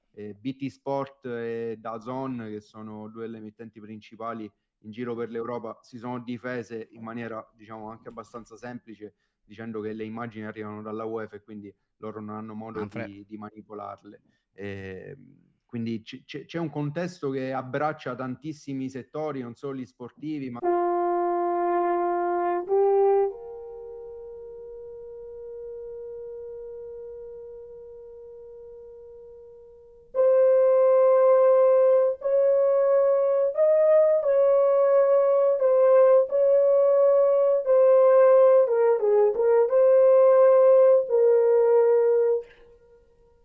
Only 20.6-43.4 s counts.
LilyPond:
\new Staff \with { instrumentName = "horn" } { \time 4/4 \tempo 4 = 88 f'2. g'4 | ais'1~ | ais'1~ | ais'2 c''2~ |
c''4 cis''2 dis''4 | cis''2 c''4 cis''4~ | cis''4 c''4. ais'8 gis'8 ais'8 | c''2 ais'2 | }